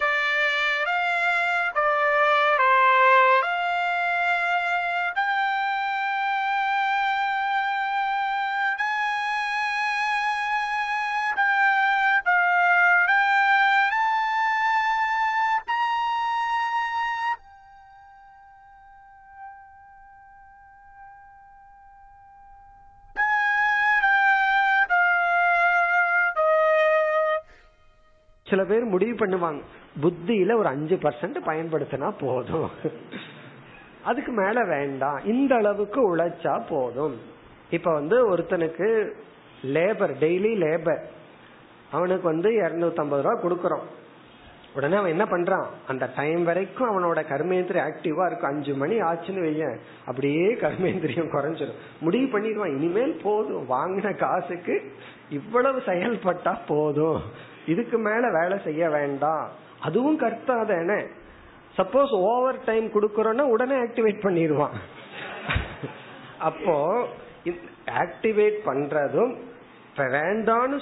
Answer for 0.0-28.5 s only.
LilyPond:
\new Staff \with { instrumentName = "trumpet" } { \time 4/4 \tempo 4 = 70 d''4 f''4 d''4 c''4 | f''2 g''2~ | g''2~ g''16 gis''4.~ gis''16~ | gis''4~ gis''16 g''4 f''4 g''8.~ |
g''16 a''2 ais''4.~ ais''16~ | ais''16 g''2.~ g''8.~ | g''2. gis''4 | g''4 f''4.~ f''16 dis''4~ dis''16 | }